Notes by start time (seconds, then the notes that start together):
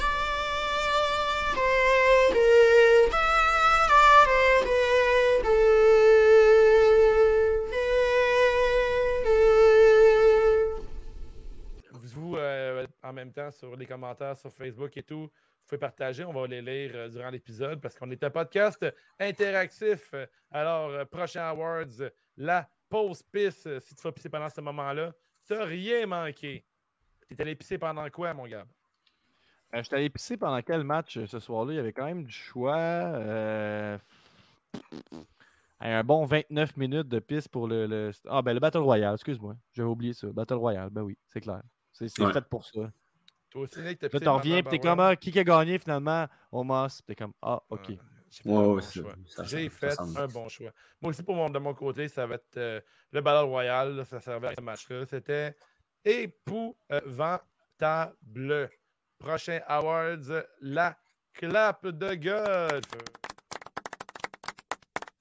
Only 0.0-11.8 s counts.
0.00 D5
1.56 C5
2.34 A#4
3.12 E5
3.88 D5
4.25 C5
4.64 B4
5.44 A4
7.71 B4
9.24 A4